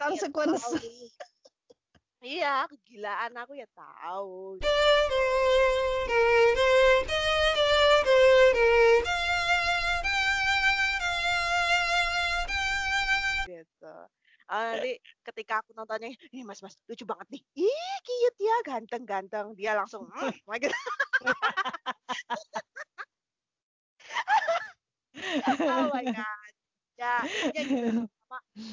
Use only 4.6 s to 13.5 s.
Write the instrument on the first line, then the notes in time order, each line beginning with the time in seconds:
violin
4.62 D5
5.09 C5
6.07 A#4
6.54 C5
7.08 D#5
7.54 D5
8.04 C5
8.53 A#4
9.04 F5
10.03 G5
10.99 F5
12.47 G5